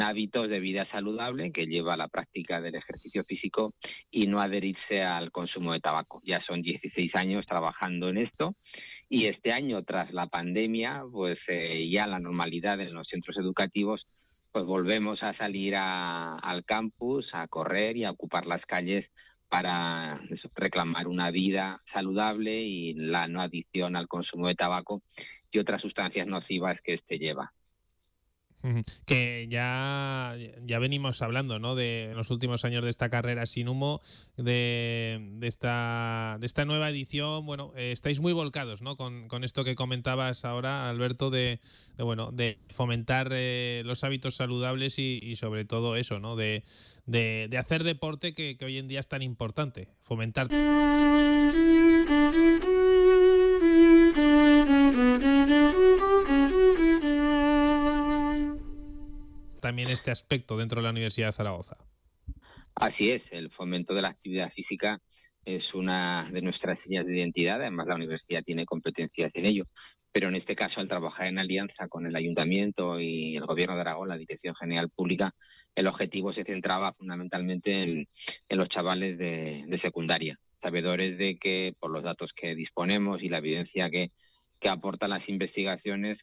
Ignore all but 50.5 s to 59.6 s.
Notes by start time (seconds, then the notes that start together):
50.50 D4
51.53 E4
52.08 D4
52.32 E4
52.62 F#4
53.60 E4
54.15 D4
54.66 C#4
54.94 B3
55.21 C#4
55.47 D4
55.72 F#4
55.99 G4
56.26 C#4
56.49 F#4
56.77 E4
57.01 D4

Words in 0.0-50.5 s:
hábitos de vida saludable que lleva a la práctica del ejercicio físico y no adherirse al consumo de tabaco. Ya son 16 años trabajando en esto y este año, tras la pandemia, pues eh, ya la normalidad en los centros educativos, pues volvemos a salir al campus, a correr y a ocupar las calles para reclamar una vida saludable y la no adicción al consumo de tabaco y otras sustancias nocivas que este lleva. Que ya, ya venimos hablando, ¿no? De en los últimos años de esta carrera sin humo, de, de esta, de esta nueva edición. Bueno, eh, estáis muy volcados, ¿no? Con, con, esto que comentabas ahora, Alberto, de, de bueno, de fomentar eh, los hábitos saludables y, y, sobre todo eso, ¿no? De, de, de hacer deporte que, que hoy en día es tan importante. Fomentar